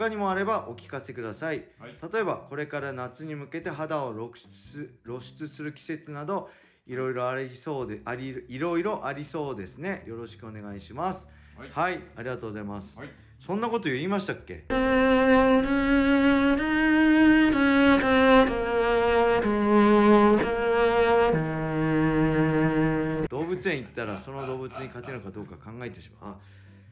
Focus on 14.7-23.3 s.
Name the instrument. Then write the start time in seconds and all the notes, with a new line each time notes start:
cello
14.70 C4
15.64 C#4
16.58 D#4
17.53 C#4
18.01 C4
18.47 A#3
19.42 G#3
20.43 A#3
21.32 D#3